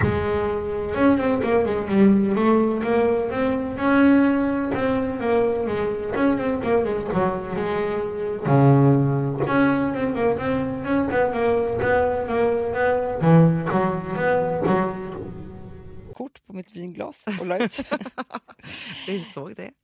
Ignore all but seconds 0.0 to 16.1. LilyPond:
\new Staff \with { instrumentName = "double bass" } { \time 4/4 \tempo 4 = 127 gis2 cis'8 c'8 ais8 gis8 | g4 a4 ais4 c'4 | cis'2 c'4 ais4 | gis4 cis'8 c'8 ais8 gis8 fis4 |
gis2 cis2 | cis'4 c'8 ais8 c'4 cis'8 b8 | ais4 b4 ais4 b4 | e4 fis4 b4 fis4 | }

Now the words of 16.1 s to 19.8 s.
kort på mitt vinglas och la ut. Vi såg det.